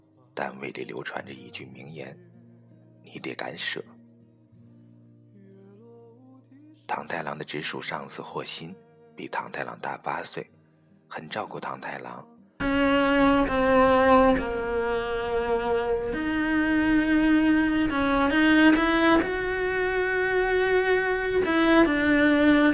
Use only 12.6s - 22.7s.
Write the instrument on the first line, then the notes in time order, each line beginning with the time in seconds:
cello
12.60 C#4
13.47 C4
14.38 A#3
16.13 D#4
17.90 C#4
18.30 D#4
18.76 E4
19.22 F#4
21.45 E4
21.85 D4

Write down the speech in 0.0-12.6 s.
单位里流传着一句名言：“你得敢舍。”唐太郎的直属上司霍心比唐太郎大八岁，很照顾唐太郎。